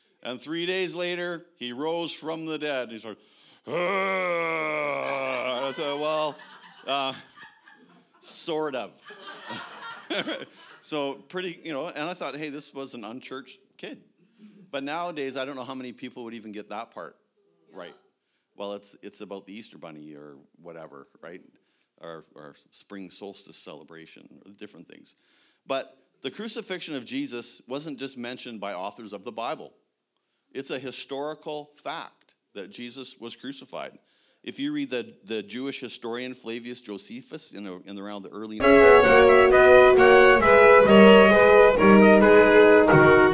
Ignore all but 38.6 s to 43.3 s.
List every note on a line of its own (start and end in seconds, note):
38.60 38.81 C#4
38.60 39.05 G#4
38.60 39.51 C#5
38.60 39.02 E5
38.81 39.03 B3
39.02 39.50 A#3
39.02 40.39 F#4
39.02 39.25 F#5
39.28 39.50 E5
39.50 39.95 B3
39.50 39.96 B4
39.50 39.96 D#5
39.96 40.38 A#3
39.96 40.42 C#5
39.96 40.40 F#5
40.38 40.83 G#3
40.38 40.84 G#4
40.38 40.88 B4
40.38 40.85 E5
40.85 41.29 G3
40.85 41.28 A#4
40.85 41.32 C#5
40.85 41.75 D#5
41.28 41.74 G#3
41.28 41.73 G#4
41.28 41.77 B4
41.77 42.21 G3
41.77 43.33 D#4
41.77 42.21 A#4
41.77 42.00 C#5
42.01 42.20 D#5
42.20 42.89 G#3
42.20 42.88 G#4
42.20 42.87 B4
42.87 43.33 D#3
42.87 43.33 F#4
42.87 43.32 A#4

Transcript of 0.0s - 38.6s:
and three days later, he rose from the dead. He's like, I said, well, uh, sort of. so pretty, you know, and I thought, hey, this was an unchurched kid. But nowadays, I don't know how many people would even get that part right. Well, it's it's about the Easter Bunny or whatever, right? Or, or spring solstice celebration, or different things. But the crucifixion of Jesus wasn't just mentioned by authors of the Bible. It's a historical fact that Jesus was crucified. If you read the, the Jewish historian Flavius Josephus in, a, in around the early